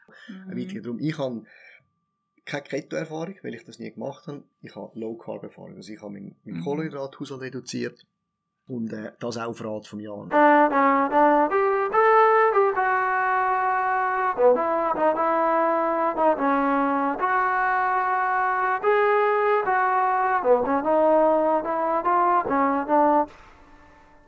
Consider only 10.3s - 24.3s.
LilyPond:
\new Staff \with { instrumentName = "trombone" } { \time 4/4 \tempo 4 = 148 d'4 cis'4 d'4 g'4 | a'4. g'8 fis'2~ | fis'2 b8 e'4 dis'8 | e'2~ e'8 dis'8 cis'4~ |
cis'4 fis'2.~ | fis'4 gis'2 fis'4~ | fis'4 b8 cis'8 dis'2 | e'4 f'4 cis'4 d'4 | }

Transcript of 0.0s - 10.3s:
Mhm. Weiter darum. Ich habe keine Keto-Erfahrung, weil ich das nie gemacht habe. Ich habe Low-Carb-Erfahrung. Also ich habe meinen mein mhm. Kohlenhydrathaushalt reduziert. Und äh, das auch auf Rat vom Jan.